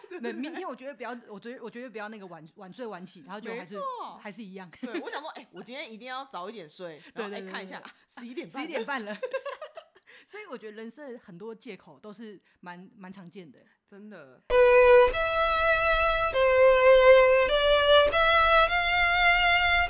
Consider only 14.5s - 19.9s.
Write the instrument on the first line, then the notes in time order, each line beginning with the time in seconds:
violin
14.50 B4
15.12 E5
16.32 C5
17.48 D5
18.12 E5
18.68 F5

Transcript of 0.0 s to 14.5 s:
对，明天我觉得不要，我觉得我觉得不要那个晚晚睡晚起，然后就还是还是一样。对，我想说，哎、欸，我今天一定要早一点睡，然后哎看一下，十一点十一点半了。所以我觉得人生很多借口都是蛮蛮常见的，真的。